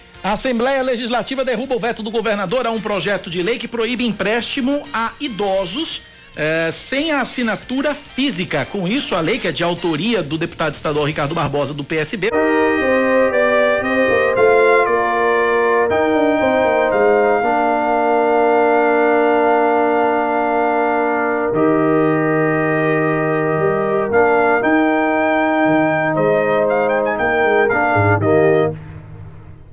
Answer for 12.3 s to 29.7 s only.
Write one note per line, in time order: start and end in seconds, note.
12.30 12.80 D#4
12.30 14.37 G4
12.30 12.80 A#4
12.30 13.32 D#5
12.80 13.30 C4
12.80 13.32 C5
13.30 13.81 B3
13.30 13.83 D5
13.81 14.07 C4
13.81 14.88 C5
13.81 14.34 D#5
14.09 14.34 A#3
14.36 14.87 A3
14.36 15.89 F4
14.36 14.85 F5
14.85 15.89 A#3
14.85 16.39 A#4
14.85 15.88 D5
15.89 17.43 D#4
15.89 16.14 D#4
15.89 16.91 G5
16.14 16.39 D4
16.39 16.64 C4
16.39 17.41 C5
16.64 16.90 A#3
16.91 17.41 G#3
16.91 21.52 F5
17.41 21.51 A#3
17.41 21.53 D4
17.41 26.13 A#4
21.52 23.57 D#3
21.52 24.11 G4
21.52 24.10 D#5
23.57 24.08 G3
24.10 24.61 A#3
24.10 24.61 D4
24.10 24.63 F5
24.61 27.68 D#4
24.61 25.65 D#4
24.61 26.15 G5
25.65 26.16 D#3
26.13 27.18 G#3
26.13 27.16 C5
26.13 26.66 D#5
26.69 26.88 F5
26.88 27.01 G5
27.05 27.17 G#5
27.17 27.44 A#3
27.17 27.92 A#4
27.17 27.69 G5
27.44 27.70 G#3
27.69 27.95 A#3
27.69 28.21 D4
27.69 28.20 F5
27.92 28.17 G#2
27.92 28.18 G#4
28.17 28.68 D#3
28.17 28.73 A#3
28.17 28.70 G4
28.17 28.72 D#5